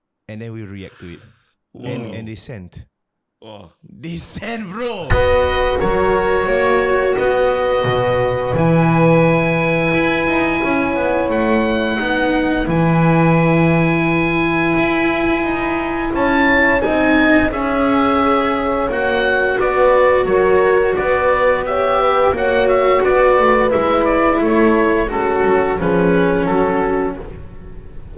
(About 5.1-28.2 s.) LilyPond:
<<
  \new Staff \with { instrumentName = "oboe" } { \time 4/4 \tempo 4 = 87 dis''4 cis''2 dis''4~ | dis''4 gis''2.~ | gis''4 fis''2 gis''4~ | gis''1 |
a''4 gis''4 e''2 | fis''4 d''4 cis''4 d''4 | e''4 fis''8 e''8 d''4 e''8 d''8 | cis''4 a'4 b'4 a'4 | }
  \new Staff \with { instrumentName = "horn" } { \time 4/4 b'4 ais'4 cis''4 b'4~ | b'1 | cis''2 b'2~ | b'1 |
cis''4 dis''4 cis''2~ | cis''4 b'4 ais'4 b'4 | cis''8 b'8 cis''4 b'2 | a'4 cis'4 gis'4 fis'4 | }
  \new Staff \with { instrumentName = "cello" } { \time 4/4 fis'1~ | fis'4 e'2.~ | e'2 dis'4 e'4~ | e'1~ |
e'4 dis'4 gis'2 | fis'1 | g'4 fis'2 e'4~ | e'4 fis'4 cis'2 | }
  \new Staff \with { instrumentName = "double bass" } { \time 4/4 b4 fis4 ais4 b4 | b,4 e2 e'8 dis'8 | cis'8 b8 a4 b4 e4~ | e2 e'4 dis'4 |
cis'4 c'4 cis'2 | ais4 b4 fis4 b4~ | b4 ais4 b8 a8 gis4 | a4 gis8 fis8 f4 fis4 | }
>>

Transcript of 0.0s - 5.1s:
then we react to it. And, and they sent. Oh, They sent, bro.